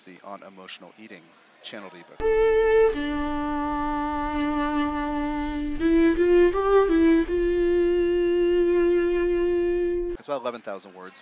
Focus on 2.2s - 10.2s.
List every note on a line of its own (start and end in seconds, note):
2.20 2.92 A4
2.93 5.79 D4
5.79 6.16 E4
6.16 6.52 F4
6.53 6.89 G4
6.89 7.25 E4
7.28 10.16 F4